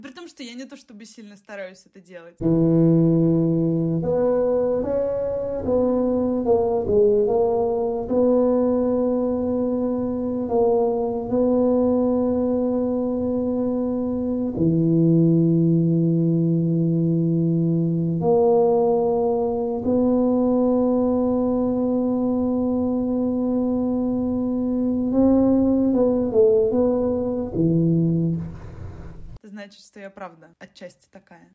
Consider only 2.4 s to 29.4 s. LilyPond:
\new Staff \with { instrumentName = "tuba" } { \time 4/4 \tempo 4 = 74 e2 b4 cis'4 | b4 ais8 gis8 ais4 b4~ | b2 ais4 b4~ | b2. e4~ |
e2.~ e8 ais8~ | ais4. b2~ b8~ | b1 | c'4 b8 a8 b4 e4 | }